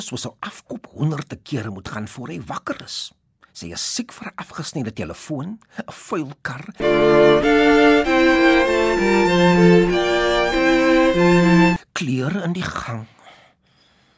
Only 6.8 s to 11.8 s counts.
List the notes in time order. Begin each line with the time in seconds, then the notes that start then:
6.80 D3 A3 F4 D5
7.41 D4 A4 F5
8.04 C4 E4 C5 G5
8.35 A#3
8.64 A3 F4 A5
8.98 G3 A#4
9.25 F3 C5
9.56 A4
9.89 A#3 D5 G5
10.50 C4 E4 C5
11.14 F3 F4 A5
11.42 E4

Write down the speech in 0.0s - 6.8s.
soos 'n afkop honderde kere moet gaan voor hy wakker is. Sy is siek vir 'n afgesnyde telefoon, 'n vuil kar,